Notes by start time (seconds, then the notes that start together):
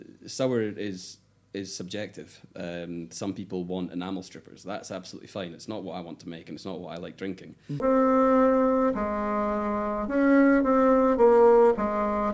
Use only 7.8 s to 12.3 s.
7.80 C4
8.94 G#3
10.07 C#4
10.63 C4
11.17 A#3
11.76 G#3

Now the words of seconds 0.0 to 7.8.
sour is is subjective. Um, some people want enamel strippers. That's absolutely fine. It's not what I want to make, and it's not what I like drinking.